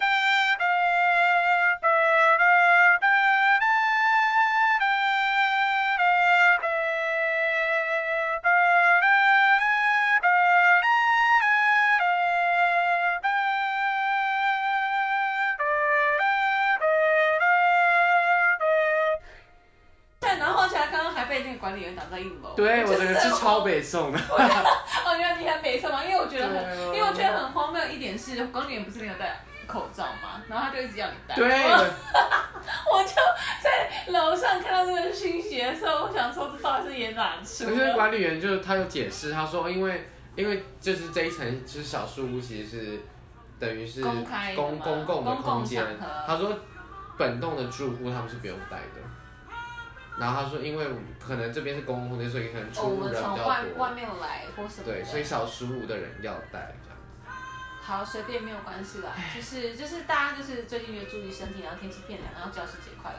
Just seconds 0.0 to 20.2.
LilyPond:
\new Staff \with { instrumentName = "trumpet" } { \time 4/4 \tempo 4 = 100 g''4 f''2 e''4 | f''4 g''4 a''2 | g''2 f''4 e''4~ | e''2 f''4 g''4 |
gis''4 f''4 ais''4 gis''4 | f''2 g''2~ | g''2 d''4 g''4 | dis''4 f''2 dis''4 | }